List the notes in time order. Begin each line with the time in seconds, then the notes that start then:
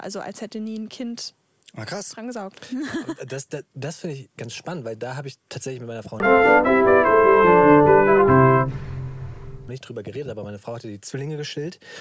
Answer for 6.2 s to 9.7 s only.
6.20 A3 C4 A4 F5
6.43 B3 D4
6.63 C4 E4 G4 E5
6.85 B3 D5
7.04 A3 A4 C5
7.23 G3
7.42 F3 D4
7.62 D3
7.85 G3 B4
8.05 E4 G4
8.17 F4
8.27 C3 E4 C5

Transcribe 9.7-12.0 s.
nicht drüber geredet, aber meine Frau hatte die Zwillinge gestillt